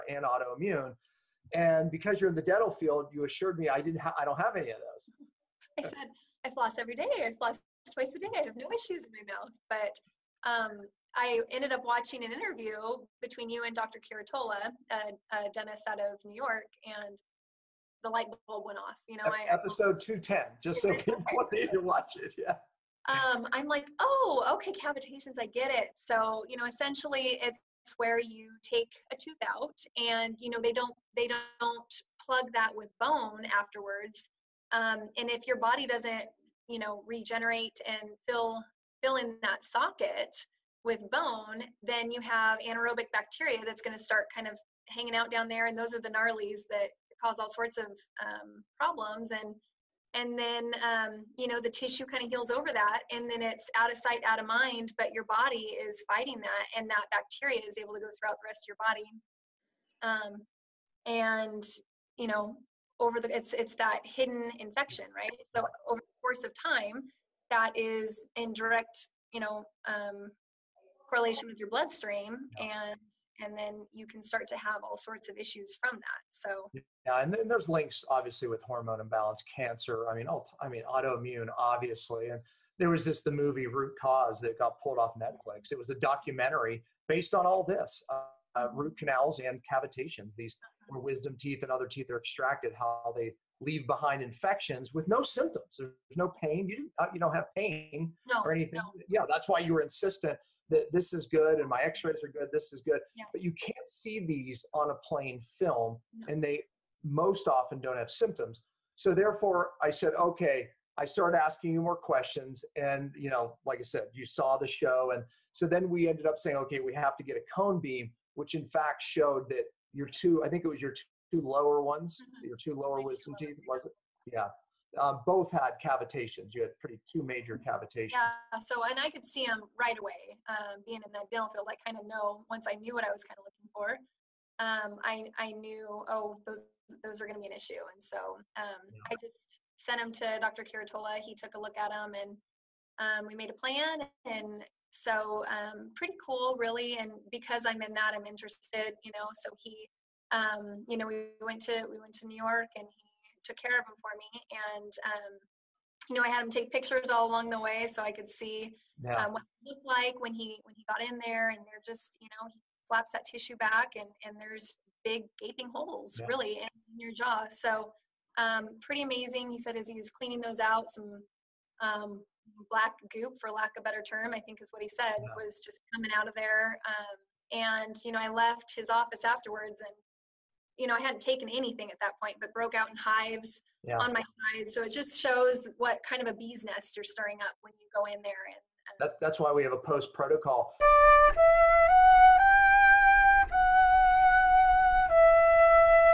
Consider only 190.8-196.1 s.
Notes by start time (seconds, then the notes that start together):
190.80 D5
191.36 E5
191.88 F#5
192.38 G5
193.50 F#5
195.09 E5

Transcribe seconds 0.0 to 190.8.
and autoimmune. And because you're in the dental field, you assured me I didn't ha- I don't have any of those. I said I floss every day. I floss twice a day. I have no issues in my mouth. But um, I ended up watching an interview between you and Dr. Curatola, a, a dentist out of New York, and the light bulb went off. You know, I, episode two ten, just so people need to watch it. Yeah. Um, I'm like, oh, okay, cavitations, I get it. So, you know, essentially, it's where you take a tooth out, and you know they don't they don't plug that with bone afterwards. Um, and if your body doesn't, you know, regenerate and fill fill in that socket with bone, then you have anaerobic bacteria that's going to start kind of hanging out down there, and those are the gnarlies that cause all sorts of um, problems and and then um, you know the tissue kind of heals over that and then it's out of sight out of mind but your body is fighting that and that bacteria is able to go throughout the rest of your body. Um, and you know over the it's it's that hidden infection right? So over the course of time that is in direct you know um, correlation with your bloodstream and and then you can start to have all sorts of issues from that. So yeah and then there's links obviously with hormone imbalance cancer i mean i mean autoimmune obviously and there was this the movie root cause that got pulled off netflix. It was a documentary based on all this uh, uh, root canals and cavitations. These where wisdom teeth and other teeth are extracted how they leave behind infections with no symptoms. There's no pain. You, uh, you don't have pain no, or anything. no. yeah that's why you were insistent that this is good and my x-rays are good this is good yeah. but you can't see these on a plain film no. and they most often don't have symptoms so therefore i said okay I started asking you more questions, and you know, like I said, you saw the show, and so then we ended up saying, okay, we have to get a cone beam, which in fact showed that your two, I think it was your two lower ones, mm-hmm. your two lower wisdom teeth, was it? Yeah. Um, both had cavitations. You had pretty two major cavitations. Yeah. So, and I could see them right away. Um, being in that dental field, I kind of know once I knew what I was kind of looking for. Um, I I knew oh those those are going to be an issue, and so um, yeah. I just sent him to Dr. Curatola. He took a look at them, and um, we made a plan. And so um, pretty cool, really. And because I'm in that, I'm interested. You know, so he, um, you know, we went to we went to New York, and he took care of him for me. And um, you know, I had him take pictures all along the way, so I could see yeah. um, what he looked like when he when he got in there. And they're just, you know, he flaps that tissue back, and and there's big gaping holes yeah. really in your jaw. So um, pretty amazing. He said as he was cleaning those out, some um, black goop, for lack of a better term, I think is what he said, yeah. was just coming out of there. Um, and you know, I left his office afterwards, and you know, I hadn't taken anything at that point, but broke out in hives yeah. on my side. So it just shows what kind of a bee's nest you're stirring up when you go in there. And, and that, that's why we have a post protocol.